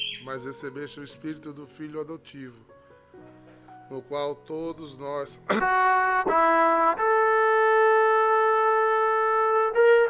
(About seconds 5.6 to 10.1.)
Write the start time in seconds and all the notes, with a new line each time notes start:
5.60 F#4
6.28 E4
6.97 A4
9.74 A#4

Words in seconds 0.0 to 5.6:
mas recebeste o espírito do filho adotivo, no qual todos nós